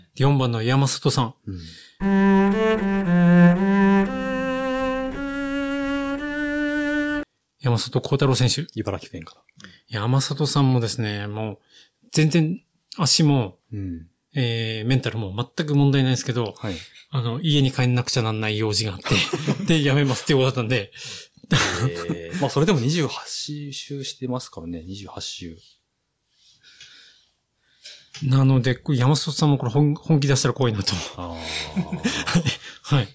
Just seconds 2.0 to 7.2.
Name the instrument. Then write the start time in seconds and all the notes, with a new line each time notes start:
cello
2.00 G3
2.52 A3
2.80 G3
3.05 F3
3.56 G3
4.06 C4
5.14 C#4
6.18 D4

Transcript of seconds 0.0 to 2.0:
4番の山里さん。うん。